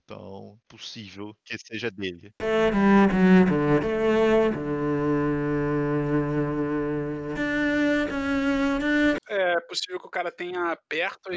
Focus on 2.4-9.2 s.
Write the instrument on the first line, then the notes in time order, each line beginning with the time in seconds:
cello
2.40 A3
2.72 G3
3.12 F#3
3.49 D3
3.81 A3
4.54 D3
7.36 D4
8.10 C#4
8.81 D4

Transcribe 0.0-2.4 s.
Então, possível que seja dele.